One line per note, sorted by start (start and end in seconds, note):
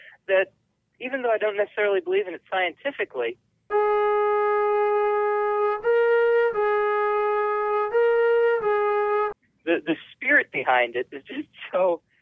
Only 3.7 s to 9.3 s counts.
3.70 5.79 G#4
5.83 6.53 A#4
6.53 7.91 G#4
7.91 8.61 A#4
8.61 9.31 G#4